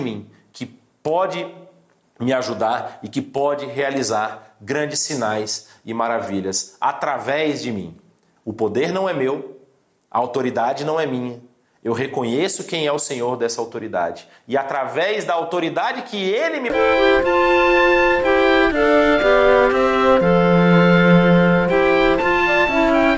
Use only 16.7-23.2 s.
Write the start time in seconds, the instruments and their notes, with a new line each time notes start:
16.70 cello E4, clarinet A4, horn C5, oboe G5
16.97 clarinet G4
17.21 clarinet F4, cello F4, oboe A5
18.22 cello E4, clarinet G4, oboe G5
18.70 cello D4, clarinet A4, horn D5, oboe F5
19.21 cello B3, clarinet G4
19.71 cello C4, horn C5, oboe E5
20.20 cello F3, clarinet A4, oboe F5
21.68 cello E4, clarinet G4, oboe G5
22.17 clarinet F4, cello F4, oboe A5
22.46 horn D5
22.68 cello C#4, clarinet E4, horn E5
22.93 oboe G5